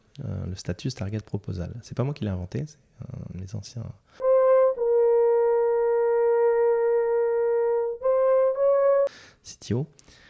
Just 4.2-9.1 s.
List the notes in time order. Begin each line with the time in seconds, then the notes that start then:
4.20 C5
4.77 A#4
8.01 C5
8.54 C#5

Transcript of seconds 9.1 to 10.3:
CTO.